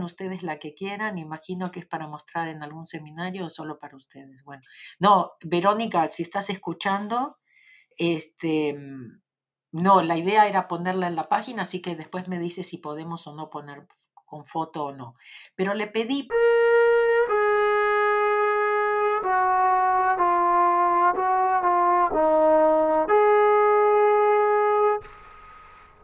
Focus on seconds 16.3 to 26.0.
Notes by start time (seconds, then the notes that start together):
16.30 A#4
17.28 G#4
19.23 F#4
20.18 F4
21.15 F#4
21.62 F4
22.13 D#4
23.07 G#4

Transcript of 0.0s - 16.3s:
ustedes la que quieran, imagino que es para mostrar en algún seminario o solo para ustedes. Bueno, no, Verónica, si estás escuchando, este, no, la idea era ponerla en la página, así que después me dice si podemos o no poner con foto o no. Pero le pedí